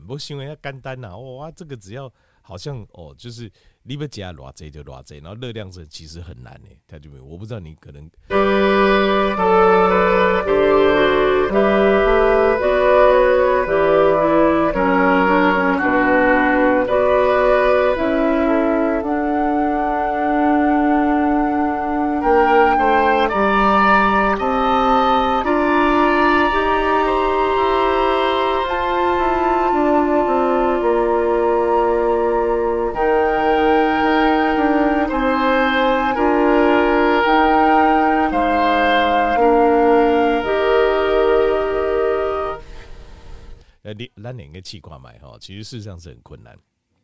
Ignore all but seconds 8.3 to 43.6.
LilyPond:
<<
  \new Staff \with { instrumentName = "flute" } { \time 4/4 \tempo 4 = 56 d''2. e''4 | d''8 cis''8 d''4 cis''4 b'4 | d''4 e''4 fis''2~ | fis''4 g''4 ais''4 a''4 |
ais''2. a''4~ | a''4 ais''2 g''4~ | g''4 gis''2 g''4 | f''2 dis''2 | }
  \new Staff \with { instrumentName = "oboe" } { \time 4/4 b'4 a'8 b'8 c''4 b'4~ | b'2 ais'4 fis'4 | b'4. a'2~ a'8~ | a'4 ais'8 c''8 d''4 dis''4 |
d''4. c''2~ c''8 | d''2. ais'4~ | ais'4 c''4 ais'2 | c''4 ais'2. | }
  \new Staff \with { instrumentName = "clarinet" } { \time 4/4 g'4 a'4 g'8 fis'8 g'4 | fis'4 g'8 e'8 cis'8 d'16 cis'16 d'4 | fis'4 e'4 d'2~ | d'2 g'2 |
f'4 g'2 f'4~ | f'2. dis'4~ | dis'2 f'4 dis'4~ | dis'4 d'4 g'2 | }
  \new Staff \with { instrumentName = "bassoon" } { \time 4/4 g4 fis4 d4 g8 a8 | b4 e4 fis4 b,4 | b4 cis'4 d'2~ | d'4 ais8 a8 g4 c'4 |
d'4 dis'4 e'4 f'8 e'8 | d'8 c'8 ais2 dis4 | dis'8 d'8 c'4 d'4 dis'4 | gis4 ais4 dis2 | }
>>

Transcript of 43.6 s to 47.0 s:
呃你那两个气块买哈，其实事实上是很困难。